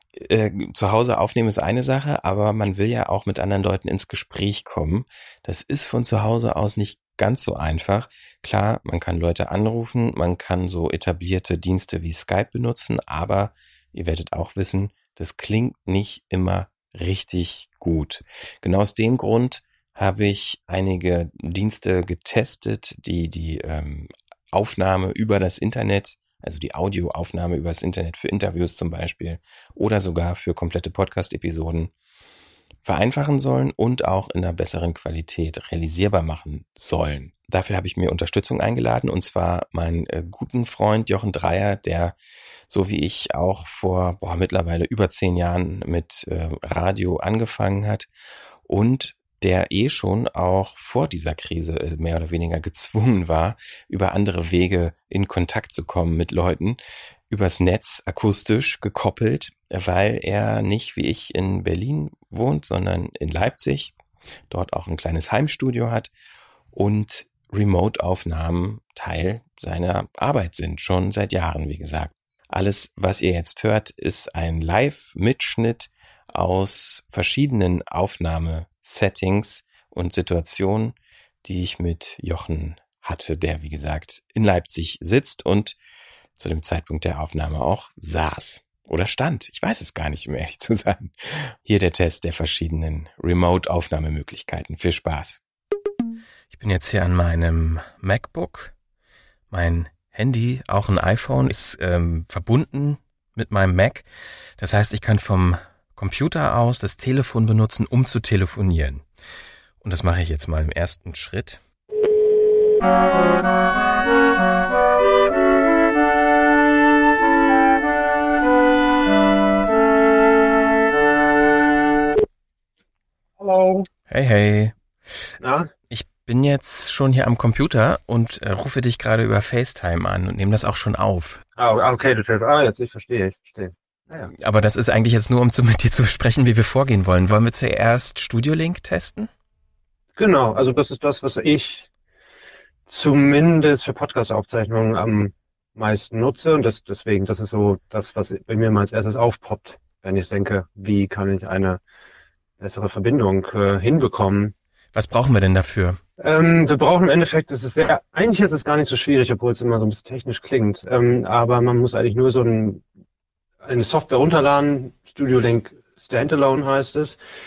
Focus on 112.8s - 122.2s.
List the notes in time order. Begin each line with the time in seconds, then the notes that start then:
112.80 F#3 A#3 C#4 F#4
113.09 F3 G#3
113.41 F#3 A#3 F#4 C#5
113.72 G#3 B3
114.04 A#3 C#4
114.34 F#3 A#3
114.68 B3 D5
114.97 G4 B4
115.29 C#4 F#4 A4 E5
115.63 E4
115.92 D4 F#5
116.56 A5
117.17 C#4 E4
117.48 G5
117.80 D4 F#5
118.41 B3 B4
119.03 G3 E5
119.66 A3 C#4 A4
120.90 D3 D4 F#5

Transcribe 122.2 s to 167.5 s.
Hallo. Hey, hey. Na? Ich bin jetzt schon hier am Computer und äh, rufe dich gerade über FaceTime an und nehme das auch schon auf. Ah, okay, du stellst, ah, jetzt, ich verstehe, ich verstehe. Ja. Aber das ist eigentlich jetzt nur, um zu, mit dir zu besprechen, wie wir vorgehen wollen. Wollen wir zuerst Studio Link testen? Genau, also das ist das, was ich zumindest für Podcast-Aufzeichnungen am meisten nutze und das, deswegen, das ist so das, was bei mir mal als erstes aufpoppt, wenn ich denke, wie kann ich eine bessere Verbindung äh, hinbekommen. Was brauchen wir denn dafür? Ähm, wir brauchen im Endeffekt, das ist sehr, eigentlich ist es gar nicht so schwierig, obwohl es immer so ein bisschen technisch klingt, ähm, aber man muss eigentlich nur so ein, eine Software runterladen, Studio Link Standalone heißt es,